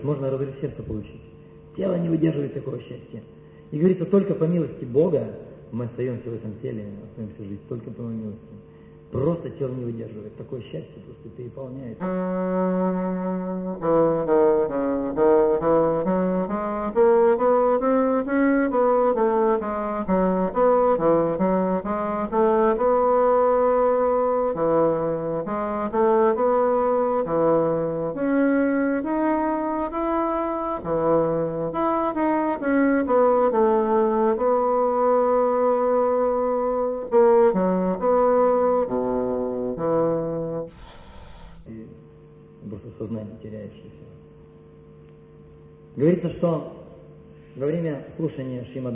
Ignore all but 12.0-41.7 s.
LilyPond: \new Staff \with { instrumentName = "bassoon" } { \time 4/4 \tempo 4 = 67 fis2 e8 dis8 cis8 dis8 | e8 fis8 gis8 ais8 b8 c'8 cis'8 b8 | a8 gis8 fis8 b8 e8 fis8 gis8 a8 | b2 e4 gis8 a8 |
b4 e4 cis'4 dis'4 | e'4 e4 e'8 dis'8 cis'8 b8 | a4 b2. | ais8 fis8 b4 b,4 e4 | }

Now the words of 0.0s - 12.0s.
можно разрыв сердца получить. Тело не выдерживает такого счастья. И говорится, только по милости Бога мы остаемся в этом теле, остаемся жить, только по милости. Просто тело не выдерживает. Такое счастье просто переполняет